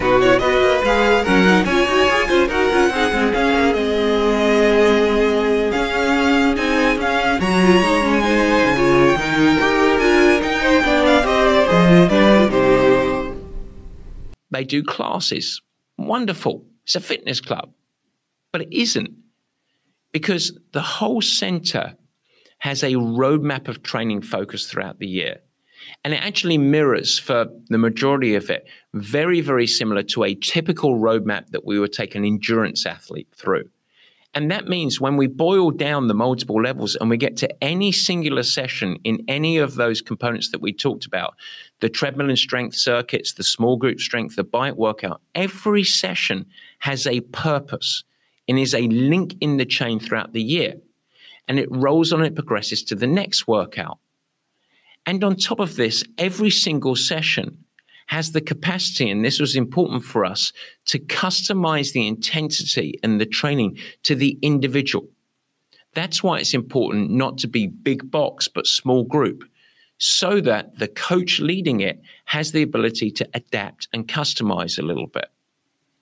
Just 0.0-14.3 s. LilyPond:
<<
  \new Staff \with { instrumentName = "violin" } { \time 4/4 \tempo 4 = 144 b'8 cis''8 dis''4 f''4 fis''4 | gis''2 fis''2 | f''4 dis''2.~ | dis''4.~ dis''16 f''2 gis''16~ |
gis''8. f''4 ais''4.~ ais''16 gis''8~ | gis''4.~ gis''16 g''2~ g''16 | gis''4 g''4. f''8 dis''8 d''8 | dis''4 d''4 c''2 | }
  \new Staff \with { instrumentName = "violin" } { \time 4/4 fis'4 b'2 ais'4 | cis''4. c''8 ais'4 gis'4~ | gis'1~ | gis'1~ |
gis'4.~ gis'16 cis''2 c''16~ | c''4 cis''4 ais'2~ | ais'4. c''8 d''4 c''4~ | c''4 b'4 g'2 | }
  \new Staff \with { instrumentName = "viola" } { \time 4/4 dis'8 e'8 fis'4 gis'4 cis'8 dis'8 | f'8 fis'8 gis'8 f'8 fis'8 f'8 dis'8 c'8 | cis'4 c'2.~ | c'4.~ c'16 cis'2 dis'16~ |
dis'8. cis'4 fis'8 f'8 dis'8 cis'8 dis'16~ | dis'4 f'4 dis'4 g'4 | f'4 dis'4 d'4 g'4 | gis'8 f'8 d'8 dis'16 f'16 dis'2 | }
  \new Staff \with { instrumentName = "cello" } { \time 4/4 b,4 b8 ais8 gis4 fis4 | cis'8 dis'8 f'8 cis'8 dis'8 cis'8 c'8 gis8 | cis'8 ais8 gis2.~ | gis4.~ gis16 cis'2 c'16~ |
c'8. cis'4 fis4 gis4~ gis16~ | gis8. cis4~ cis16 dis4 dis'4 | d'4 dis'4 b4 c'4 | f4 g4 c2 | }
>>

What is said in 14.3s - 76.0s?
They do classes. Wonderful. It's a fitness club. But it isn't because the whole center has a roadmap of training focus throughout the year. And it actually mirrors for the majority of it very, very similar to a typical roadmap that we would take an endurance athlete through. And that means when we boil down the multiple levels and we get to any singular session in any of those components that we talked about the treadmill and strength circuits, the small group strength, the bike workout every session has a purpose and is a link in the chain throughout the year. And it rolls on it progresses to the next workout. And on top of this, every single session has the capacity, and this was important for us, to customize the intensity and the training to the individual. That's why it's important not to be big box, but small group, so that the coach leading it has the ability to adapt and customize a little bit.